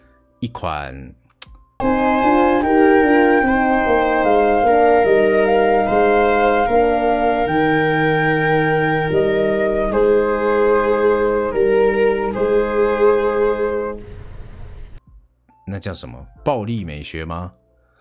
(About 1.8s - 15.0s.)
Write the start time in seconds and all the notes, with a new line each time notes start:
1.80 C4 D#4 C5 G#5
2.22 D4 F4
2.62 D#4 G4 A#4 G5
3.02 D4 F4
3.42 C4 D#4 C5
3.86 A#3
4.23 G#3 F5
4.62 A#3 D4 A#4
5.04 G3 D#4 D#5
5.45 F5
5.86 G#3 C5
6.66 A#3 D4 A#4
7.46 D#3 D#4 G5
9.11 G3 D#5
9.90 G#3 G#4 C5
11.51 G3 A#4
12.32 G#3 G#4 C5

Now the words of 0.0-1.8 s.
一款，